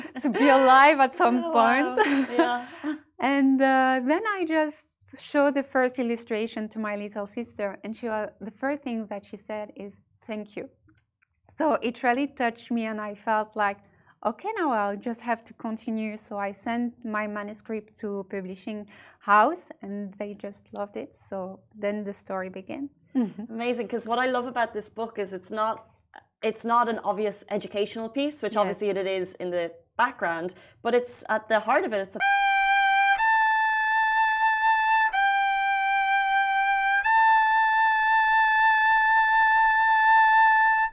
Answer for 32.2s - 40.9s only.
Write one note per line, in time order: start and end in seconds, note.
32.20 33.17 G5
33.18 35.11 A5
35.12 37.03 G5
37.03 40.91 A5